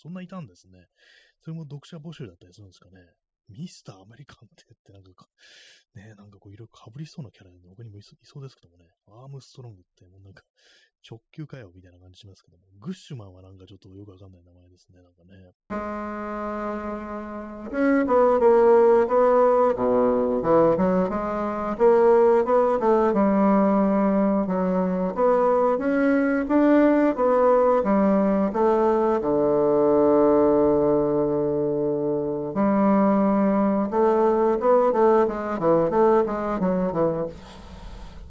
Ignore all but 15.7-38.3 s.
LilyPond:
\new Staff \with { instrumentName = "bassoon" } { \time 4/4 \tempo 4 = 89 gis2. cis'8 b8 | ais4 b4 b,4 e8 fis8 | gis4 ais4 b8 a8 g4~ | g4 fis4 b4 cis'4 |
d'4 b4 g4 a4 | d1~ | d4 g2 a4 | b8 a8 gis8 e8 a8 gis8 fis8 e8 | }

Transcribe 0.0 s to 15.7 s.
そんないたんですね。それも読者募集だったりするんですかね。ミスターアメリカンって言ってなんかね、なんかこういろいろ被りそうなキャラで、他にもいそうですけどもね、アームストロングってもうなんか直球かよみたいな感じしますけども、グッシュマンはなんかちょっとよくわかんない名前ですね、なんかね。